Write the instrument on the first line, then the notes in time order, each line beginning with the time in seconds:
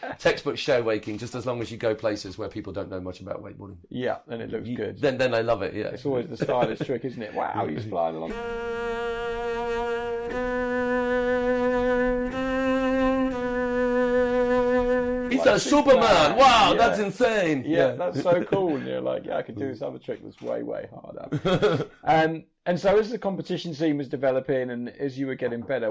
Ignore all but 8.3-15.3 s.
cello
8.30 A#3
10.31 B3
12.31 C4
13.31 B3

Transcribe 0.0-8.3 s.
Textbook show waking, just as long as you go places where people don't know much about wakeboarding. Yeah, and it looks good. Then, then they love it. Yeah, It's always the stylish trick, isn't it? Wow, he's flying along.